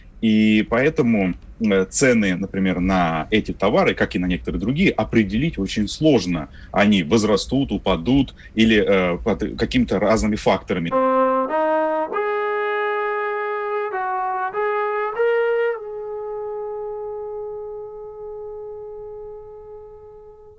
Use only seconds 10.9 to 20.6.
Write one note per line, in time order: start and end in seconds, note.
10.90 11.48 C4
11.48 12.09 D#4
12.13 13.92 G#4
13.92 14.52 F#4
14.53 15.13 G#4
15.15 15.76 A#4
15.76 20.59 G#4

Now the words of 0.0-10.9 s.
и поэтому э, цены, например, на эти товары, как и на некоторые другие, определить очень сложно. Они возрастут, упадут или э, под какими-то разными факторами.